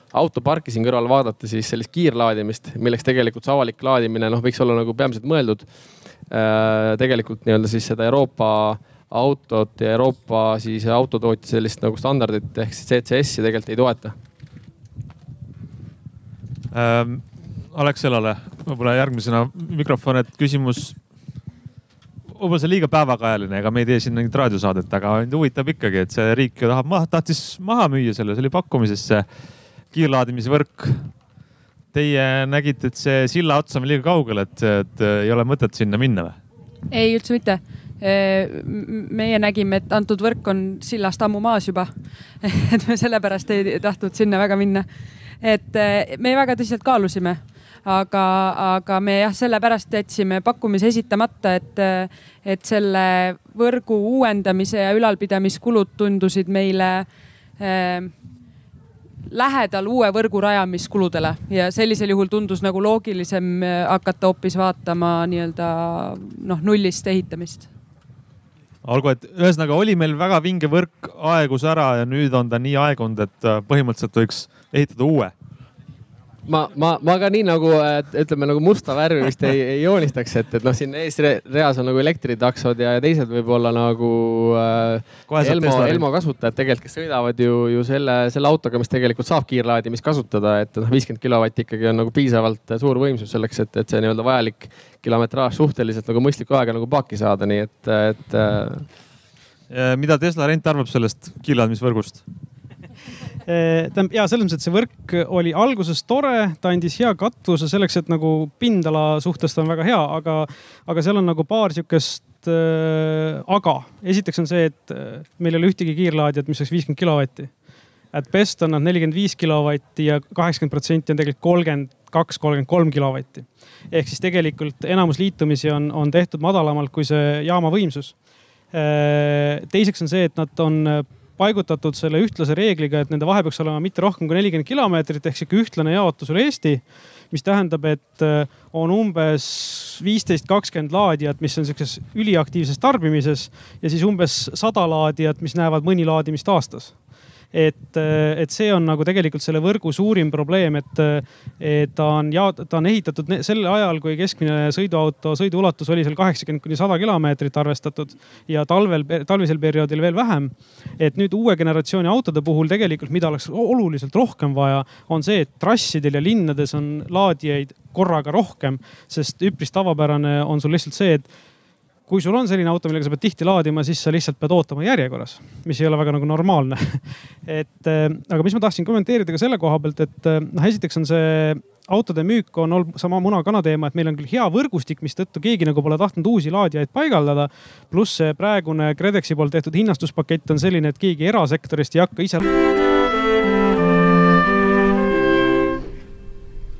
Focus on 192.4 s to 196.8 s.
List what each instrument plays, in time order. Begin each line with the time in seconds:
192.40 cello C4, viola E4, horn G4, oboe E5
192.75 cello B3, viola D4
193.09 cello A3, viola C4, horn A4
193.43 cello G3
193.76 cello F3, oboe D5
194.43 cello G3, viola B3, horn G4
194.95 oboe C5
195.11 cello C3, viola E4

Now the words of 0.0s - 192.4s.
autoparki siin kõrval vaadata, siis sellist kiirlaadimist, milleks tegelikult see avalik laadimine noh, võiks olla nagu peamiselt mõeldud. Äh, tegelikult nii-öelda siis seda Euroopa autot ja Euroopa siis autotootja sellist nagu standardit ehk siis CCS-i tegelikult ei toeta ähm,. Alexelale võib-olla järgmisena mikrofon, et küsimus võib-olla see liiga päevakajaline, ega me ei tee siin mingit raadiosaadet, aga mind huvitab ikkagi, et see riik ju tahab, tahtis maha müüa selle, see oli pakkumises see kiirlaadimisvõrk. Teie nägite, et see silla ots on liiga kaugel, et, et ei ole mõtet sinna minna või? ei, üldse mitte. meie nägime, et antud võrk on sillast ammu maas juba et me sellepärast ei tahtnud sinna väga minna. et me väga tõsiselt kaalusime aga, aga me jah, sellepärast jätsime pakkumise esitamata, et, et selle võrgu uuendamise ja ülalpidamiskulud tundusid meile äh, lähedal uue võrgu rajamiskuludele. Ja sellisel juhul tundus nagu loogilisem eh, hakata hoopis vaatama nii-öelda noh, nullist ehitamist. Olgu, et ühesõnaga oli meil väga vinge võrk, aegus ära ja nüüd on ta nii aegunud, et äh, põhimõtteliselt võiks ehitada uue ma, ma, ma ka nii nagu ütleme nagu musta värvi vist ei, ei joonistaks, et, et noh, siin eesreas on nagu elektritaksod ja teised võib-olla nagu äh, Elmo, Elmo kasutajad tegelikult, kes sõidavad ju, ju selle, selle autoga, mis tegelikult saab kiirlaadimist kasutada, et noh, viiskümmend kilovatti ikkagi on nagu piisavalt suur võimsus selleks, et, et see nii-öelda vajalik kilometraaž suhteliselt nagu mõistliku ajaga nagu paaki saada, nii et, et äh.... mida Tesla rent arvab sellest kiirlaadimisvõrgust? Eh, tähendab ja selles mõttes, et see võrk oli alguses tore, ta andis hea katvuse selleks, et nagu pindala suhtes ta on väga hea, aga, aga seal on nagu paar sihukest äh, aga. esiteks on see, et äh, meil ei ole ühtegi kiirlaadijat, mis oleks viiskümmend kilovatti. At best on nad nelikümmend viis kilovatti ja kaheksakümmend protsenti on tegelikult kolmkümmend kaks, kolmkümmend kolm kilovatti. ehk siis tegelikult enamus liitumisi on, on tehtud madalamalt kui see jaama võimsus. teiseks on see, et nad on paigutatud selle ühtlase reegliga, et nende vahe peaks olema mitte rohkem kui nelikümmend kilomeetrit ehk sihuke ühtlane jaotus üle Eesti. mis tähendab, et äh, on umbes viisteist, kakskümmend laadijat, mis on sihukeses üliaktiivses tarbimises ja siis umbes sada laadijat, mis näevad mõni laadimist aastas et, et see on nagu tegelikult selle võrgu suurim probleem, et, et ta on ja ta on ehitatud sel ajal, kui keskmine sõiduauto sõiduulatus oli seal kaheksakümmend kuni sada kilomeetrit arvestatud ja talvel, talvisel perioodil veel vähem. et nüüd uue generatsiooni autode puhul tegelikult, mida oleks oluliselt rohkem vaja, on see, et trassidel ja linnades on laadijaid korraga rohkem, sest üpris tavapärane on sul lihtsalt see, et kui sul on selline auto, millega sa pead tihti laadima, siis sa lihtsalt pead ootama järjekorras, mis ei ole väga nagu normaalne et äh, aga mis ma tahtsin kommenteerida ka selle koha pealt, et äh, noh, esiteks on see autode müük on olnud sama muna-kana teema, et meil on küll hea võrgustik, mistõttu keegi nagu pole tahtnud uusi laadijaid paigaldada. pluss see praegune KredExi poolt tehtud hinnastuspakett on selline, et keegi erasektorist ei hakka ise